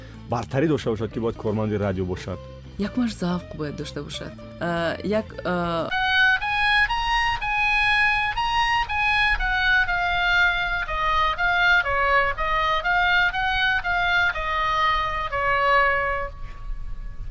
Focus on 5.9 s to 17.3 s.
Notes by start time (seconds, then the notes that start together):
5.90 F#5
6.40 G#5
6.88 A#5
7.41 G#5
8.36 A#5
8.88 G#5
9.39 F#5
9.86 F5
10.87 D#5
11.37 F5
11.83 C#5
12.37 D#5
12.83 F5
13.32 F#5
13.83 F5
14.33 D#5
15.30 C#5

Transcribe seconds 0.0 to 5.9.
бартарӣ дошта бошад ки бояд корманди радио бошад? Якмаш завқ бояд дошта бошад. Як